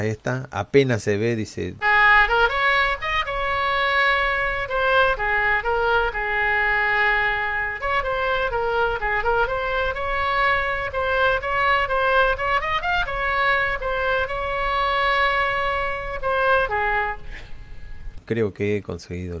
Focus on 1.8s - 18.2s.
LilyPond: \new Staff \with { instrumentName = "oboe" } { \time 4/4 \tempo 4 = 125 gis'4 ais'8 cis''4 dis''8 cis''4~ | cis''2 c''4 gis'4 | ais'4 gis'2.~ | gis'8 cis''8 c''4 ais'4 gis'8 ais'8 |
c''4 cis''2 c''4 | cis''4 c''4 cis''8 dis''8 f''8 cis''8~ | cis''4 c''4 cis''2~ | cis''2 c''4 gis'4 | }